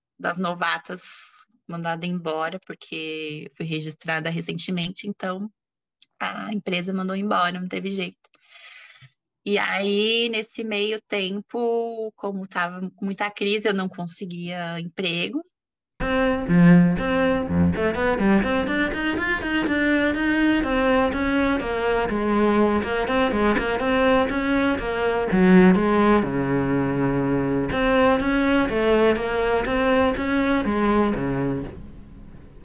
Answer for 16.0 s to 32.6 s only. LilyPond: \new Staff \with { instrumentName = "cello" } { \time 4/4 \tempo 4 = 123 c'4 f4 c'4 f,8 a8 | b8 g8 c'8 d'8 dis'8 f'8 dis'8 d'8~ | d'8 dis'4 c'4 cis'4 ais8~ | ais8 gis4. ais8 c'8 gis8 ais8 |
c'4 cis'4 ais4 fis4 | gis4 cis2. | c'4 cis'4 a4 ais4 | c'4 cis'4 gis4 cis4 | }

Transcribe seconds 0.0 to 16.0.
das novatas mandada embora, porque fui registrada recentemente, então a empresa mandou embora, não teve jeito. E aí, nesse meio tempo, como estava com muita crise, eu não conseguia emprego.